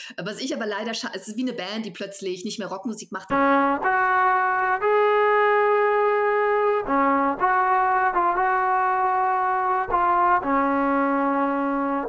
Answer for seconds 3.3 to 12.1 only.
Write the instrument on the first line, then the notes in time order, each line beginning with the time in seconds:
trombone
3.30 C#4
3.83 F#4
4.81 G#4
6.86 C#4
7.39 F#4
8.14 F4
8.36 F#4
9.90 F4
10.42 C#4